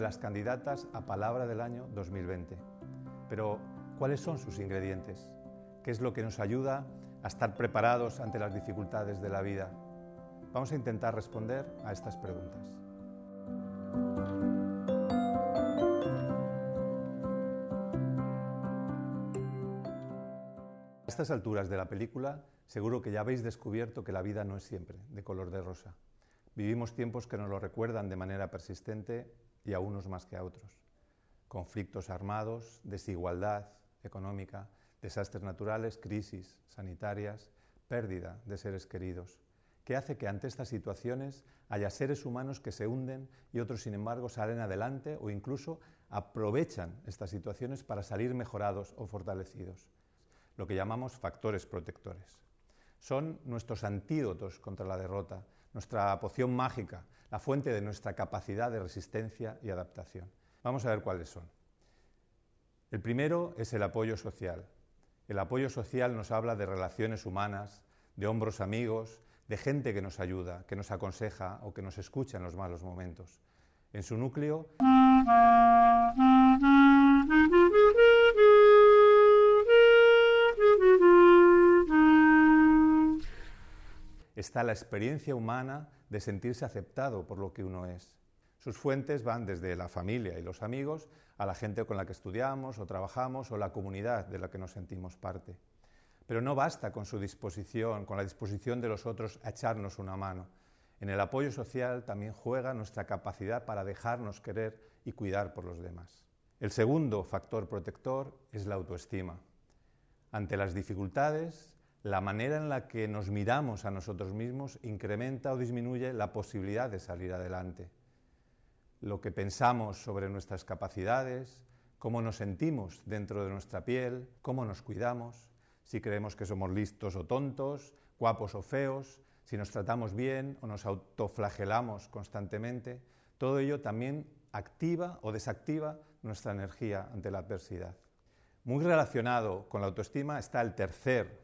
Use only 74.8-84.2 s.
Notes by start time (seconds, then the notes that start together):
74.80 C4
75.24 A#3
76.15 C4
76.58 C#4
77.26 D#4
77.49 F4
77.70 G#4
77.94 A#4
78.34 G#4
79.65 A#4
80.57 G#4
80.77 F#4
80.98 F4
81.86 D#4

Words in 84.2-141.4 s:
está la experiencia humana de sentirse aceptado por lo que uno es. Sus fuentes van desde la familia y los amigos a la gente con la que estudiamos o trabajamos o la comunidad de la que nos sentimos parte. Pero no basta con su disposición, con la disposición de los otros a echarnos una mano. En el apoyo social también juega nuestra capacidad para dejarnos querer y cuidar por los demás. El segundo factor protector es la autoestima. Ante las dificultades, la manera en la que nos miramos a nosotros mismos incrementa o disminuye la posibilidad de salir adelante lo que pensamos sobre nuestras capacidades, cómo nos sentimos dentro de nuestra piel, cómo nos cuidamos, si creemos que somos listos o tontos, guapos o feos, si nos tratamos bien o nos autoflagelamos constantemente, todo ello también activa o desactiva nuestra energía ante la adversidad. Muy relacionado con la autoestima está el tercer